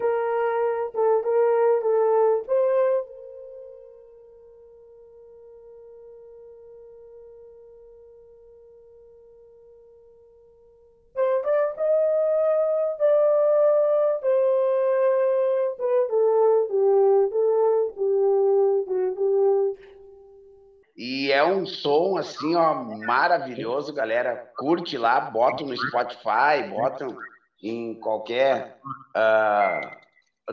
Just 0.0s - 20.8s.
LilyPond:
\new Staff \with { instrumentName = "horn" } { \time 4/4 \tempo 4 = 97 ais'4. a'8 ais'4 a'4 | c''4 ais'2.~ | ais'1~ | ais'1~ |
ais'2 c''8 d''8 dis''4~ | dis''4 d''2 c''4~ | c''4. b'8 a'4 g'4 | a'4 g'4. fis'8 g'4 | }